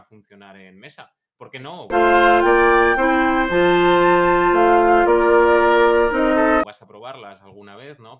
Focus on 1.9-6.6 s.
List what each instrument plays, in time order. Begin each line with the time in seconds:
1.90 bassoon A3, clarinet F4, oboe C5, flute F5
2.40 bassoon A#3, oboe D5, flute G5
2.95 bassoon C4, clarinet E4, oboe C5
3.49 bassoon F3, clarinet F4, flute A5
4.52 bassoon A3, flute F5
5.05 bassoon A#3, oboe A#4, flute D5
6.10 bassoon C4, clarinet D#4, flute D#5
6.35 oboe A4